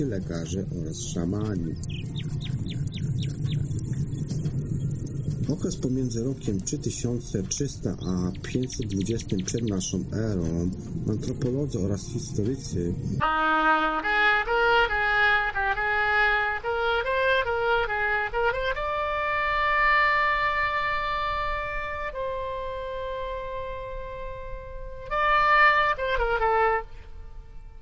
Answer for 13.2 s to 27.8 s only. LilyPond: \new Staff \with { instrumentName = "oboe" } { \time 4/4 \tempo 4 = 141 dis'2 gis'4 ais'4 | gis'4. g'8 gis'2 | ais'4 c''4 ais'4 gis'4 | ais'8 c''8 d''2.~ |
d''1~ | d''4 c''2.~ | c''1 | d''2 c''8 ais'8 a'4 | }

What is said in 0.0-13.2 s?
lekarze oraz szamani. Okres pomiędzy rokiem 3300 a 520 przed naszą erą antropolodzy oraz historycy